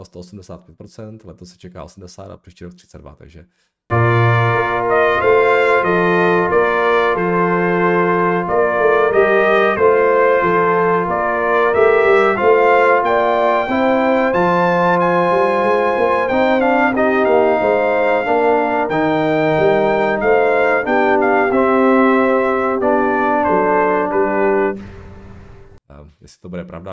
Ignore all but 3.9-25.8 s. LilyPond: <<
  \new Staff \with { instrumentName = "trumpet" } { \time 4/4 \tempo 4 = 92 d''4. dis''8 f''4 dis''4 | d''4 c''2 d''4 | dis''4 c''2 d''4 | e''4 f''4 g''2 |
a''4 gis''2 g''8 f''8 | dis''8 f''2~ f''8 g''4~ | g''4 f''4 g''8 f''8 e''4~ | e''4 d''4 c''4 b'4 | }
  \new Staff \with { instrumentName = "horn" } { \time 4/4 ais'2 c''4 a'4 | ais'4 a'2 ais'4~ | ais'4 c''4 a'4 ais'4~ | ais'4 c''4 d''4 c''4~ |
c''1 | g'4 c''4 ais'2~ | ais'4 c''4 g'2~ | g'2 a'4 g'4 | }
  \new Staff \with { instrumentName = "trombone" } { \time 4/4 f'1~ | f'1 | g'4 f'2. | g'4 f'2 e'4 |
f'2. dis'8 d'8 | dis'2 d'4 dis'4~ | dis'2 d'4 c'4~ | c'4 d'2. | }
  \new Staff \with { instrumentName = "tuba" } { \time 4/4 ais,4 ais4 a4 f4 | ais4 f2 ais8 a8 | g4 a4 f4 ais4 | a8 g8 a4 ais4 c'4 |
f4. g8 gis8 ais8 c'4~ | c'8 ais8 gis4 ais4 dis4 | g4 a4 b4 c'4~ | c'4 b4 fis4 g4 | }
>>